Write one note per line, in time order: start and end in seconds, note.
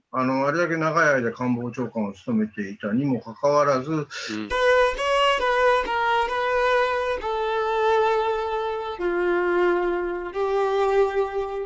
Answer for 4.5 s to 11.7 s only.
4.50 4.95 B4
4.97 5.39 C#5
5.39 5.84 B4
5.86 6.28 A#4
6.28 7.18 B4
7.21 8.98 A4
8.98 10.32 F4
10.32 11.66 G4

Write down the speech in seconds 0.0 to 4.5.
あのあれだけ長い間官房長官を務めていたにもかかわらず、うん。